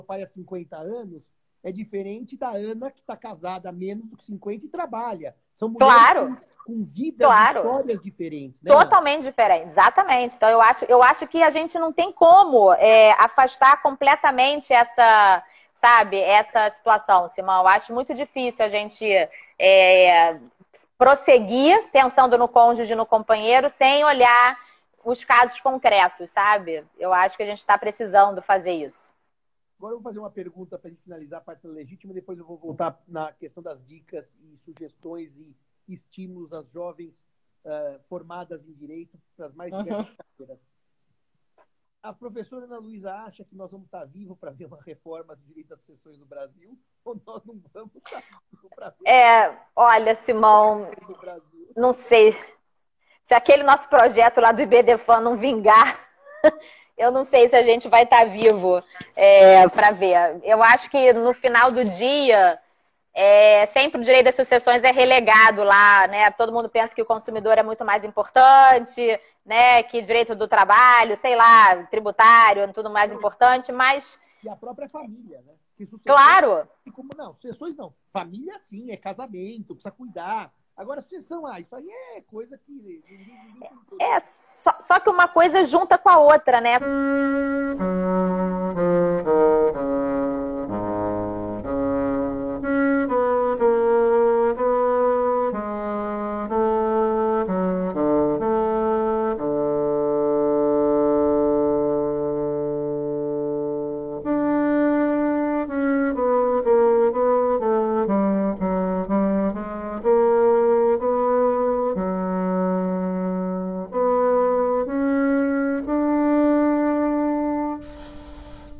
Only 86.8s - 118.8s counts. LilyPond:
\new Staff \with { instrumentName = "bassoon" } { \time 4/4 \tempo 4 = 62 cis'4 fis4 f8 dis8 cis4 | gis,4 cis4 cis'8 b8 ais4 | b4 gis4 a4 fis8 d8 | a4 d2.~ |
d2 d'4. cis'8 | b8 ais8 b8 a8 g8 fis8 g8 gis8 | ais4 b4 fis2 | b4 cis'4 d'2 | }